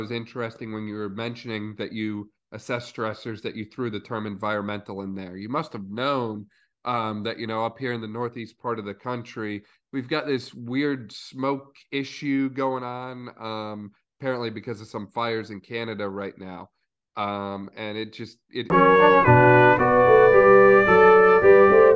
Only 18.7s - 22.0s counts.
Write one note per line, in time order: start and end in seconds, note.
18.70 19.24 F#3
18.70 18.98 C#4
18.70 19.22 A#4
18.70 19.24 C#5
18.98 19.10 D4
19.10 19.24 C#4
19.22 19.77 B2
19.22 19.78 D4
19.22 19.76 F#4
19.22 19.78 B4
19.77 20.04 B3
19.77 20.31 F#4
19.77 20.85 B4
19.77 21.95 D5
20.07 20.32 A3
20.31 20.86 G3
20.31 20.85 G4
20.86 21.40 F#3
20.86 21.41 A4
20.86 21.42 A4
21.41 21.69 G3
21.41 21.95 G4
21.41 21.69 B4
21.70 21.95 A3
21.70 21.95 C5